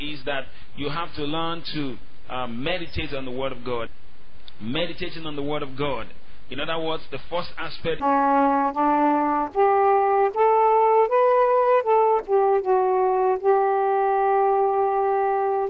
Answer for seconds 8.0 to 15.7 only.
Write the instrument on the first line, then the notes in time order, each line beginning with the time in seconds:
saxophone
8.00 C#4
8.72 D4
9.53 G4
10.34 A4
11.08 B4
11.83 A4
12.26 G4
12.61 F#4
13.39 G4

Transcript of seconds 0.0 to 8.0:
is that you have to learn to um, meditate on the Word of God. Meditating on the Word of God. In other words, the first aspect